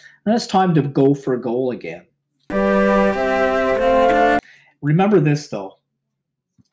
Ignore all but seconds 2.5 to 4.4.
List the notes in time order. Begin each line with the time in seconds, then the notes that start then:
2.50 G3 G4 B4 D5
3.14 C4 C5 E5
3.75 A3 C4 F5
4.12 D4